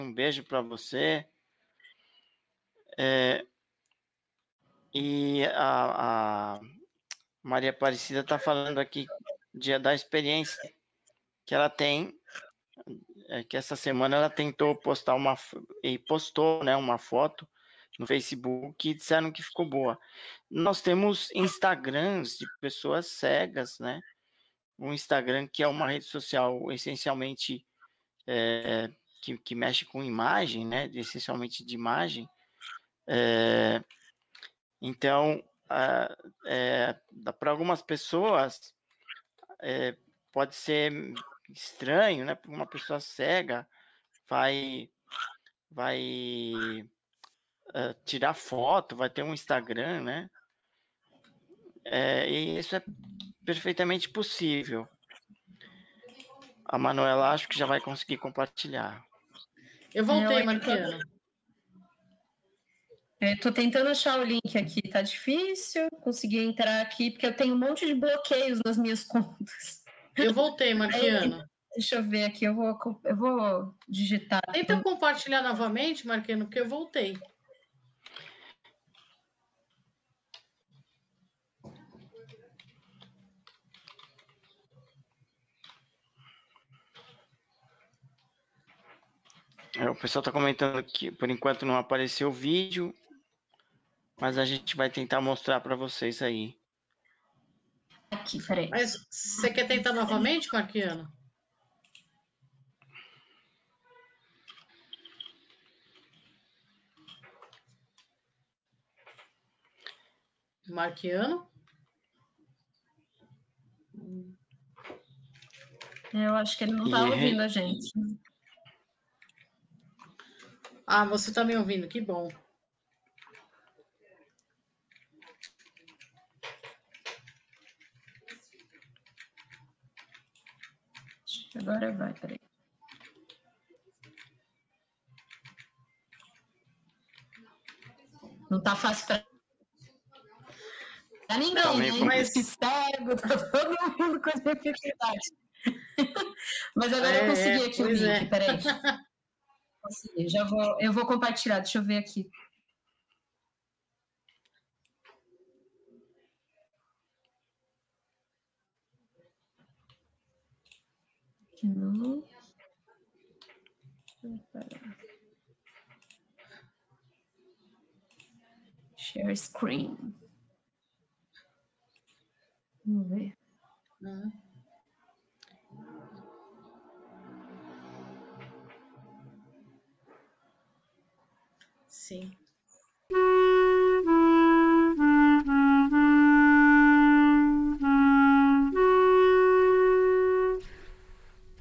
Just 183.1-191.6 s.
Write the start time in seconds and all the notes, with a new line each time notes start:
183.10 F#4
184.03 E4
184.95 D4
185.43 C#4
185.88 D4
187.79 C#4
188.72 F#4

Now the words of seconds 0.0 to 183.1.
Um beijo para você. É, e a, a, Maria Aparecida está falando aqui de, da experiência que ela tem, é, que essa semana ela tentou postar uma e postou, né, uma foto no Facebook e disseram que ficou boa. Nós temos Instagrams de pessoas cegas, né? O Instagram, que é uma rede social essencialmente é, que, que, mexe com imagem, né? Essencialmente de imagem. É, então, é, para algumas pessoas, é, pode ser estranho, né? Uma pessoa cega vai vai uh, tirar foto, vai ter um Instagram, né? É, e isso é perfeitamente possível. A Manuela acho que já vai conseguir compartilhar. Eu voltei, Marquiana. Estou tentando achar o link aqui, tá difícil conseguir entrar aqui, porque eu tenho um monte de bloqueios nas minhas contas. Eu voltei, Marquiana. Deixa eu ver aqui, eu vou, eu vou digitar. Tenta compartilhar novamente, Marquiano, porque eu voltei. O pessoal está comentando que por enquanto não apareceu o vídeo, mas a gente vai tentar mostrar para vocês aí. Aqui, peraí. Mas você quer tentar novamente, Marquiano? Marquiano? Eu acho que ele não está ouvindo a gente. Ah, você está me ouvindo, que bom. Agora vai, peraí. Não tá fácil para pra ninguém, tá né? Mas que cego, tá todo mundo com dificuldade. Mas agora é, eu consegui aqui o link, é. peraí. Consegui, já vou, eu vou compartilhar, deixa eu ver aqui. não. Share screen. Vamos ver. Uhum. Sim.